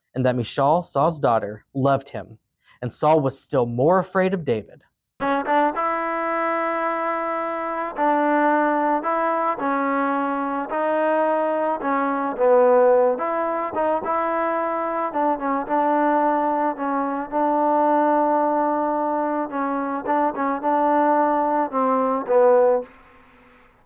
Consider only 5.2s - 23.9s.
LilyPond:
\new Staff \with { instrumentName = "trombone" } { \time 4/4 \tempo 4 = 109 cis'8 d'8 e'2.~ | e'4 d'2 e'4 | cis'2 dis'2 | cis'4 b4. e'4 dis'8 |
e'2 d'8 cis'8 d'4~ | d'4 cis'4 d'2~ | d'2 cis'4 d'8 cis'8 | d'2 c'4 b4 | }